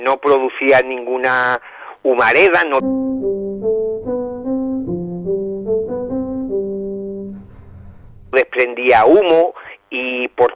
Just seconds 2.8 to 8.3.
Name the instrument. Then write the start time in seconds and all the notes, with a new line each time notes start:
tuba
2.80 C4
3.20 G3
3.61 A3
4.05 B3
4.44 C4
4.86 F3
5.25 G3
5.65 A3
5.88 B3
6.09 C4
6.48 G3